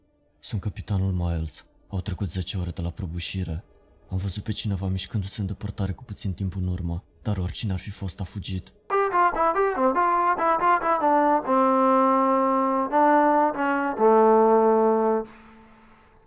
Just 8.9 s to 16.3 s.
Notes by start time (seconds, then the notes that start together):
8.90 G4
9.11 F4
9.35 E4
9.54 G4
9.76 C4
9.94 F4
10.38 E4
10.60 F4
10.81 E4
11.00 D4
11.45 C4
12.90 D4
13.54 C#4
13.98 A3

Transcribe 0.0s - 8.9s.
Sunt capitanul Miles. Au trecut 10 ore de la prăbușire. Am văzut pe cineva mișcându-se în depărtare cu puțin timp în urmă, dar oricine ar fi fost a fugit.